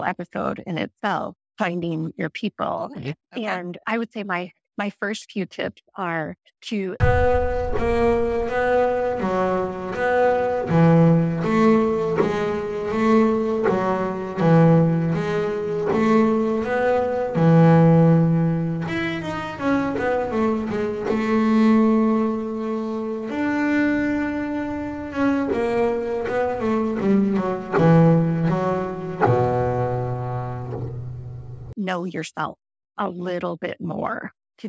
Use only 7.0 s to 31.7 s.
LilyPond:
\new Staff \with { instrumentName = "double bass" } { \time 4/4 \tempo 4 = 81 b4 ais4 b4 fis4 | b4 e4 a4 gis4 | a4 fis4 e4 gis4 | a4 b4 e2 |
e'8 dis'8 cis'8 b8 a8 gis8 a4~ | a2 d'2~ | d'8 cis'8 ais4 b8 a8 g8 fis8 | e4 fis4 b,2 | }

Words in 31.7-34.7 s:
know yourself a little bit more, to